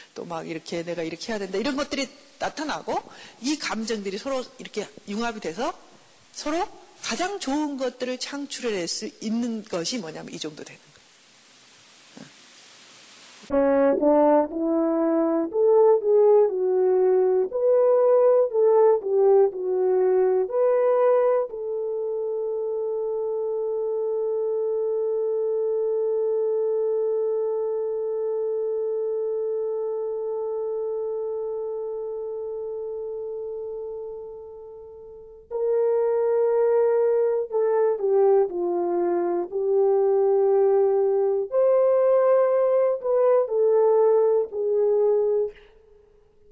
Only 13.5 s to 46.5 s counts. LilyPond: \new Staff \with { instrumentName = "horn" } { \time 4/4 \tempo 4 = 60 cis'8 d'8 e'4 a'8 gis'8 fis'4 | b'4 a'8 g'8 fis'4 b'4 | a'1~ | a'1~ |
a'1~ | a'2 ais'2 | a'8 g'8 f'4 g'2 | c''4. b'8 a'4 gis'4 | }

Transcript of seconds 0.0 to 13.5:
또 막 이렇게 내가 이렇게 해야 된다. 이런 것들이 나타나고 이 감정들이 서로 이렇게 융합이 돼서 서로 가장 좋은 것들을 창출해낼 수 있는 것이 뭐냐면 이 정도 되는 거예요. 예.